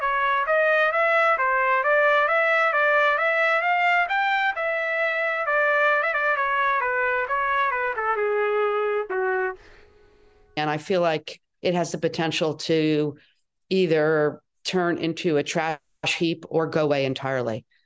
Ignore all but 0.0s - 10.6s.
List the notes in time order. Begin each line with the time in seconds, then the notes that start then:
0.00 C#5
0.46 D#5
0.92 E5
1.38 C5
1.83 D5
2.28 E5
2.73 D5
3.18 E5
3.61 F5
4.08 G5
4.55 E5
5.46 D5
6.02 E5
6.13 D5
6.36 C#5
6.81 B4
7.28 C#5
7.71 B4
7.96 A4
8.16 G#4
9.10 F#4